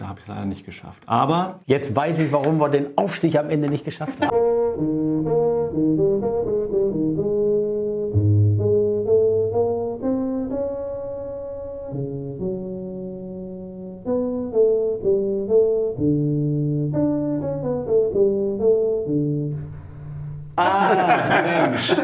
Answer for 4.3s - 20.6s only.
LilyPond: \new Staff \with { instrumentName = "tuba" } { \time 4/4 \tempo 4 = 126 ais4 dis4 ais4 dis8 g8 | ais8 gis8 g8 dis8 gis2 | gis,4 gis4 a4 ais4 | c'4 cis'2. |
cis4 fis2.~ | fis8 b4 a4 g4 a8~ | a8 d2 d'4 cis'8 | b8 a8 g4 a4 d4 | }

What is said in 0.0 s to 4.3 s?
Da habe ich es leider nicht geschafft. Aber. Jetzt weiß ich, warum wir den Aufstieg am Ende nicht geschafft haben.